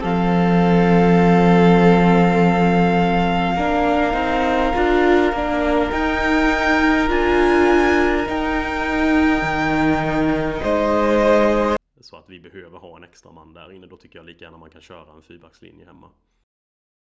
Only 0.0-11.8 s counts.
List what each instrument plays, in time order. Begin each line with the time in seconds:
0.00 cello F3, viola C4, violin A4 F5
3.55 cello A#3, viola D4, violin A#4
4.12 cello C4, viola D#4
4.73 cello D4, viola F4
5.32 cello A#3, viola D4
5.90 viola D#4, cello D#4, violin G5
7.08 cello D4, viola F4, violin G#5
8.25 viola D#4, cello D#4, violin G5
9.41 cello D#3
10.62 cello G#3, violin C5 D#5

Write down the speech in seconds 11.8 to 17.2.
Så att vi behöver ha en extra man där inne. Då tycker jag lika gärna man kan köra en fyrbackslinje hemma.